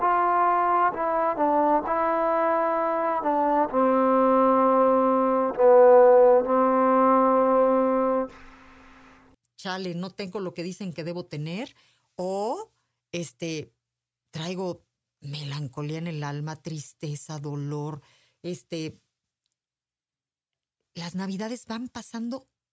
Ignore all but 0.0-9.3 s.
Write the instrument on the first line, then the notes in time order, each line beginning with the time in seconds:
trombone
0.00 F4
0.93 E4
1.36 D4
1.86 E4
3.22 D4
3.69 C4
5.54 B3
6.44 C4